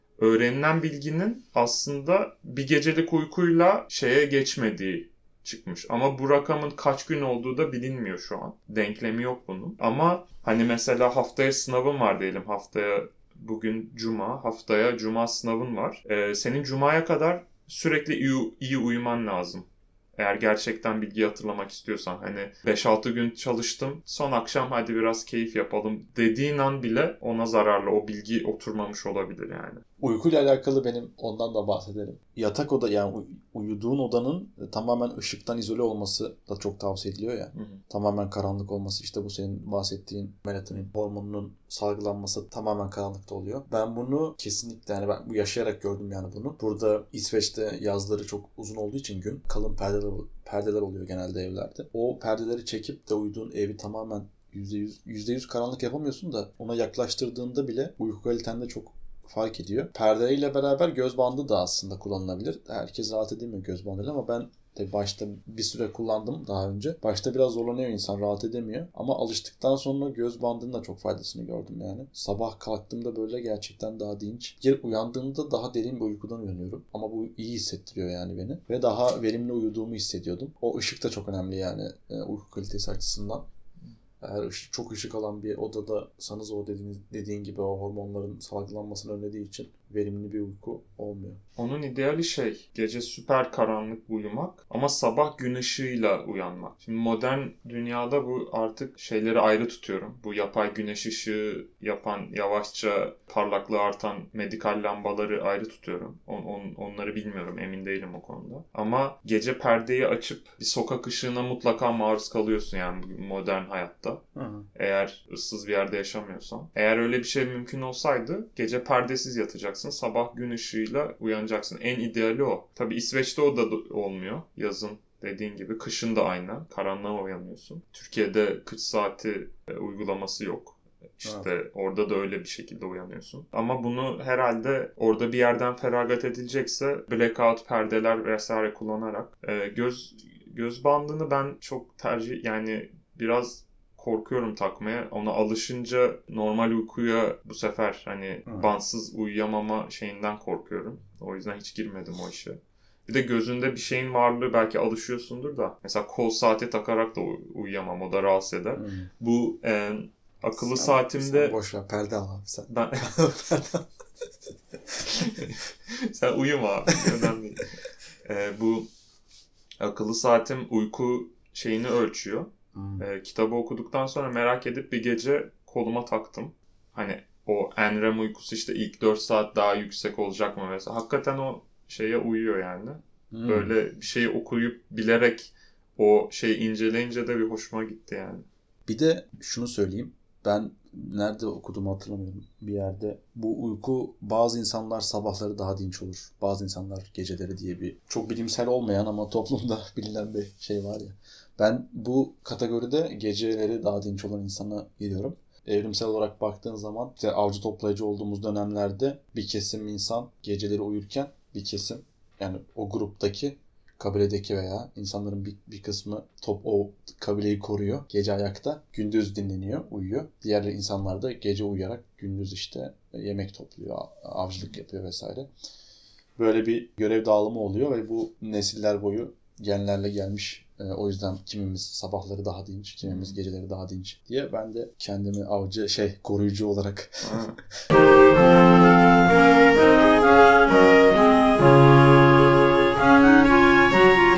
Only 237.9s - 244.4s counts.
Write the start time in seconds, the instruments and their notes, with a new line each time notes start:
237.90 double bass D#3, clarinet D#4 C5, viola G4
238.35 double bass F3, clarinet C4, viola A4
238.82 clarinet F5
239.29 double bass A#3, clarinet C#4, viola A#4
239.75 double bass C4, clarinet D#4 D#5
239.99 viola G#4
240.21 clarinet C#4 F5, double bass C#4
240.68 double bass F#3, viola A#4, clarinet D#5
241.14 double bass G#3, clarinet C4, viola G#4
241.58 double bass C#3, clarinet F4 C#5
242.97 clarinet C#4 F5, double bass C#4
243.21 clarinet D#4 F#5
243.44 clarinet F4 G#5, viola C#5
243.91 double bass F#3, clarinet F#4 A#5
244.15 clarinet F4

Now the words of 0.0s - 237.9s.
öğrenilen bilginin aslında bir gecelik uykuyla şeye geçmediği çıkmış. Ama bu rakamın kaç gün olduğu da bilinmiyor şu an. Denklemi yok bunun. Ama hani mesela haftaya sınavın var diyelim. Haftaya bugün cuma, haftaya cuma sınavın var. Ee, senin cumaya kadar sürekli iyi, iyi uyuman lazım. Eğer gerçekten bilgi hatırlamak istiyorsan hani 5-6 gün çalıştım son akşam hadi biraz keyif yapalım dediğin an bile ona zararlı o bilgi oturmamış olabilir yani. Uykuyla alakalı benim ondan da bahsedelim. Yatak oda yani uy- uyuduğun odanın e, tamamen ışıktan izole olması da çok tavsiye ediliyor ya. Hı hı. Tamamen karanlık olması işte bu senin bahsettiğin melatonin hormonunun salgılanması tamamen karanlıkta oluyor. Ben bunu kesinlikle yani ben bu yaşayarak gördüm yani bunu. Burada İsveç'te yazları çok uzun olduğu için gün kalın perdeler perdeler oluyor genelde evlerde. O perdeleri çekip de uyuduğun evi tamamen %100, %100 karanlık yapamıyorsun da ona yaklaştırdığında bile uyku kalitende çok fark ediyor. Perdeyle beraber göz bandı da aslında kullanılabilir. Herkes rahat edemiyor göz bandıyla ama ben de başta bir süre kullandım daha önce. Başta biraz zorlanıyor insan rahat edemiyor. Ama alıştıktan sonra göz bandının da çok faydasını gördüm yani. Sabah kalktığımda böyle gerçekten daha dinç. Yer uyandığımda daha derin bir uykudan uyanıyorum. Ama bu iyi hissettiriyor yani beni. Ve daha verimli uyuduğumu hissediyordum. O ışık da çok önemli yani e, uyku kalitesi açısından. Eğer ışık, çok ışık alan bir odada sanız o dediğin, dediğin gibi o hormonların salgılanmasını önlediği için verimli bir uyku olmuyor. Onun ideali şey, gece süper karanlık uyumak ama sabah gün ışığıyla uyanmak. Şimdi modern dünyada bu artık şeyleri ayrı tutuyorum. Bu yapay güneş ışığı yapan, yavaşça parlaklığı artan medikal lambaları ayrı tutuyorum. On, on- onları bilmiyorum, emin değilim o konuda. Ama gece perdeyi açıp bir sokak ışığına mutlaka maruz kalıyorsun yani modern hayatta. Eğer ıssız bir yerde yaşamıyorsan. Eğer öyle bir şey mümkün olsaydı gece perdesiz yatacaksın. Sabah gün ışığıyla uyanacaksın. En ideali o. Tabi İsveç'te o da olmuyor. Yazın dediğin gibi. Kışın da aynı. Karanlığa uyanıyorsun. Türkiye'de kış saati e, uygulaması yok. İşte orada da öyle bir şekilde uyanıyorsun. Ama bunu herhalde orada bir yerden feragat edilecekse blackout perdeler vesaire kullanarak e, göz göz bandını ben çok tercih yani biraz korkuyorum takmaya. Ona alışınca normal uykuya bu sefer hani Hı. bantsız uyuyamama şeyinden korkuyorum. O yüzden hiç girmedim o işe. Bir de gözünde bir şeyin varlığı belki alışıyorsundur da. Mesela kol saati takarak da uy- uyuyamam. O da rahatsız eder. Hmm. Bu e, akıllı Sen- saatimde Sen boş ver perde al abi sen. ben sen uyuma abi. Önemli değil. E, bu akıllı saatim uyku şeyini ölçüyor. Hmm. E, kitabı okuduktan sonra merak edip bir gece koluma taktım. Hani o NREM uykusu işte ilk 4 saat daha yüksek olacak mı mesela. Hakikaten o şeye uyuyor yani. Hmm. Böyle bir şeyi okuyup bilerek o şeyi inceleyince de bir hoşuma gitti yani. Bir de şunu söyleyeyim. Ben nerede okuduğumu hatırlamıyorum bir yerde. Bu uyku bazı insanlar sabahları daha dinç olur. Bazı insanlar geceleri diye bir çok bilimsel olmayan ama toplumda bilinen bir şey var ya. Ben bu kategoride geceleri daha dinç olan insana giriyorum. Evrimsel olarak baktığın zaman işte avcı toplayıcı olduğumuz dönemlerde bir kesim insan geceleri uyurken bir kesim yani o gruptaki kabiledeki veya insanların bir, bir kısmı top o kabileyi koruyor. Gece ayakta, gündüz dinleniyor, uyuyor. Diğer insanlar da gece uyuyarak gündüz işte yemek topluyor, avcılık yapıyor vesaire. Böyle bir görev dağılımı oluyor ve bu nesiller boyu genlerle gelmiş. Ee, o yüzden kimimiz sabahları daha dinç, kimimiz geceleri daha dinç diye ben de kendimi avcı şey koruyucu olarak Ha.